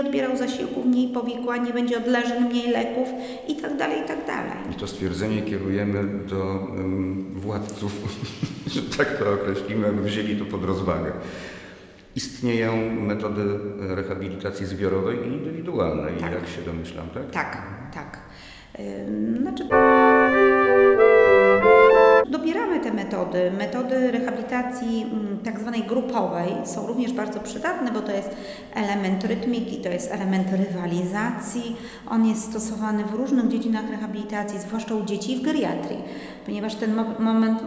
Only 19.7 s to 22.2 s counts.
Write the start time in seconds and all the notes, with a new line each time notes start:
19.70 C4 F#4 A4 D5
20.32 G4
20.65 B3
20.95 A3 B4 E5
21.26 G3
21.60 A3 F4 C5 F5
21.89 E4 A5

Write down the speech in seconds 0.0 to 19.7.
odbierał zasiłków, mniej powikłań, nie będzie odleżeń, mniej leków i tak dalej, i tak dalej. I to stwierdzenie kierujemy do um, władców, że tak to określimy, aby wzięli to pod rozwagę. Istnieją metody rehabilitacji zbiorowej i indywidualnej, Tak. jak się domyślam, tak? Tak, tak. Znaczy,